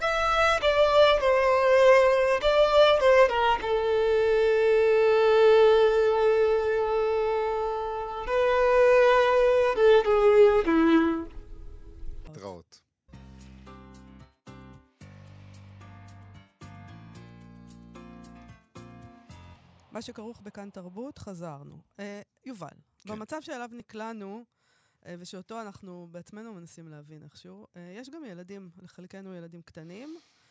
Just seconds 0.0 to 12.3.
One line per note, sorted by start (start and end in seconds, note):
0.00 0.60 E5
0.61 1.20 D5
1.20 2.40 C5
2.41 3.00 D5
3.00 3.29 C5
3.29 3.59 A#4
3.61 8.26 A4
8.26 9.75 B4
9.75 10.04 A4
10.04 10.64 G#4
10.65 11.25 E4